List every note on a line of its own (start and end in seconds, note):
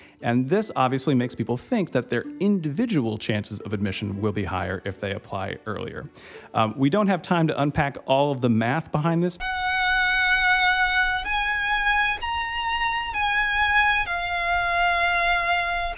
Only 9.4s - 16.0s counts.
9.40 11.24 F#5
11.24 12.18 G#5
12.20 13.14 A#5
13.14 14.06 G#5
14.06 15.93 F5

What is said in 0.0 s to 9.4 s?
And this obviously makes people think that their individual chances of admission will be higher if they apply earlier. Um, we don't have time to unpack all of the math behind this.